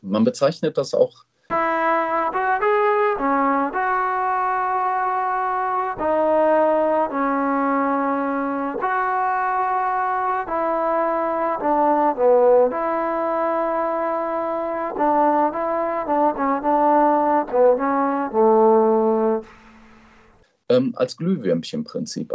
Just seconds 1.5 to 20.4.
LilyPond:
\new Staff \with { instrumentName = "trombone" } { \time 4/4 \tempo 4 = 107 e'4. fis'8 gis'4 cis'4 | fis'1 | dis'2 cis'2~ | cis'4 fis'2. |
e'2 d'4 b4 | e'1 | d'4 e'4 d'8 cis'8 d'4~ | d'8 b8 cis'4 a2 | }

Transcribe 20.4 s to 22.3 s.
ähm, als Glühwürmchenprinzip.